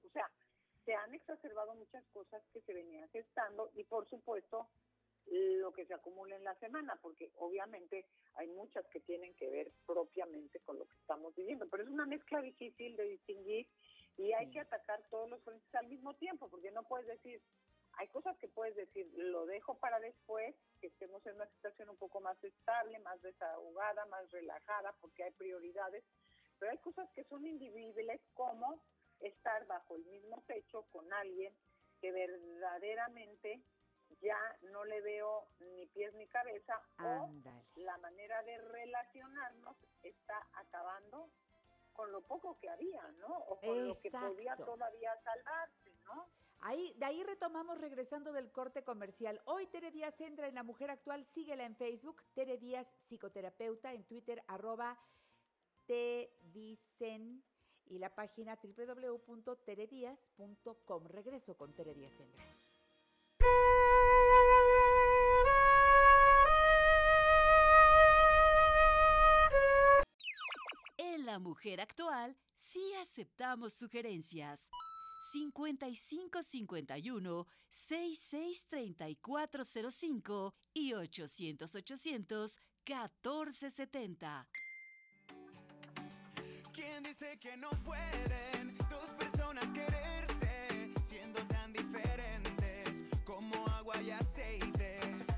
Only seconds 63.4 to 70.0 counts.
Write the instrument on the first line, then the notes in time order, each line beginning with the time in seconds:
flute
63.41 B4
65.44 C#5
66.45 D#5
69.51 C#5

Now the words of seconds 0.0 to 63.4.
O sea, se han exacerbado muchas cosas que se venían gestando y por supuesto lo que se acumula en la semana, porque obviamente hay muchas que tienen que ver propiamente con lo que estamos viviendo, pero es una mezcla difícil de distinguir y hay Sí. que atacar todos los frentes al mismo tiempo, porque no puedes decir, hay cosas que puedes decir, lo dejo para después, que estemos en una situación un poco más estable, más desahogada, más relajada, porque hay prioridades, pero hay cosas que son individuales como estar bajo el mismo techo con alguien que verdaderamente ya no le veo ni pies ni cabeza o Ándale. la manera de relacionarnos está acabando con lo poco que había, ¿no? O con lo que podía todavía salvarse, ¿no? Ahí, de ahí retomamos regresando del corte comercial. Hoy Tere Díaz entra en La Mujer Actual, síguela en Facebook, Tere Díaz Psicoterapeuta, en Twitter, arroba te dicen y la página www.teredias.com. Regreso con Tere Díaz Endra.